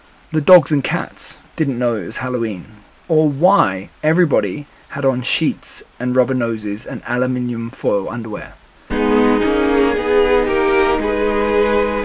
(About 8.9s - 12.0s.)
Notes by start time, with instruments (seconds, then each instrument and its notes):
8.90 cello G#3, viola B3, violin D#4 G#4
9.43 cello A#3, viola C#4
9.95 cello B3, viola D#4, violin G#4
10.45 cello A#3, violin G4 A#4
10.98 cello G#3, violin G#4 B4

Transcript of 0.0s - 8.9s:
The dogs and cats didn't know it was Halloween, or why everybody had on sheets and rubber noses and aluminium foil underwear.